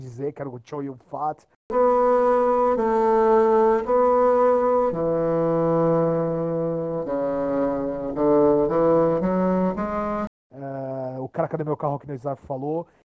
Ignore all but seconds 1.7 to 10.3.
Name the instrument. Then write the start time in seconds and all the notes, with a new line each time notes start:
bassoon
1.70 B3
2.76 A3
3.85 B3
4.91 E3
7.05 C#3
8.14 D3
8.67 E3
9.20 F#3
9.75 G#3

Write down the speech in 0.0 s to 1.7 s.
dizer, que era o Chow Yun Fat.